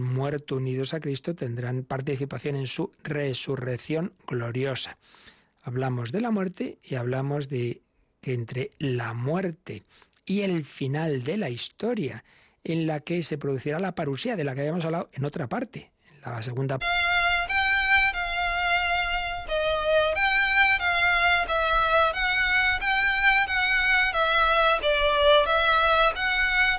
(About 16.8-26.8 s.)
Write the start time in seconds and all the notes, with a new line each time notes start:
16.81 F5
17.48 G5
18.13 F5
19.48 D#5
20.15 G5
20.78 F5
21.48 E5
22.13 F#5
22.80 G5
23.47 F#5
24.12 E5
24.82 D5
25.46 E5
26.15 F#5